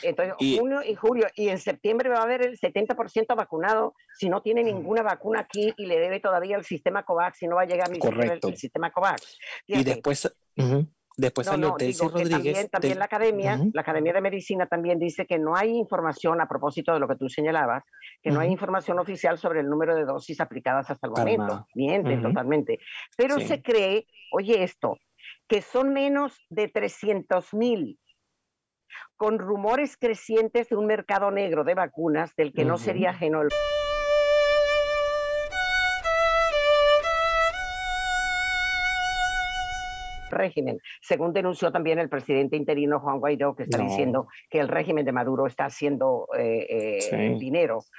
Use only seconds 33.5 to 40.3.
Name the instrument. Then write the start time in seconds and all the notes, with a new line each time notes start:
violin
33.50 D5
35.51 F#5
36.03 E5
36.52 D5
37.03 E5
37.52 F#5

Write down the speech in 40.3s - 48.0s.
régimen, según denunció también el presidente interino Juan Guaidó, que está diciendo que el régimen de Maduro está haciendo eh, eh, dinero,